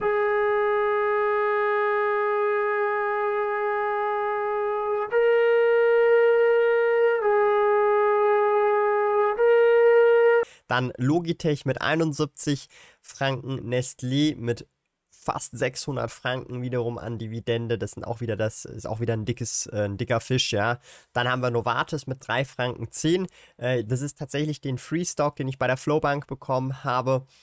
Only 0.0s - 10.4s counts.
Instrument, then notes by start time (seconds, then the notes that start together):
trombone
0.00 G#4
5.11 A#4
7.21 G#4
9.37 A#4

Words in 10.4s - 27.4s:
Dann Logitech mit 71 Franken, Nestlé mit fast 600 Franken wiederum an Dividende. Das sind auch wieder das ist auch wieder ein dickes äh, ein dicker Fisch, ja. Dann haben wir Novartis mit 3 Franken 10. Äh, das ist tatsächlich den Freestock, den ich bei der Flowbank bekommen habe.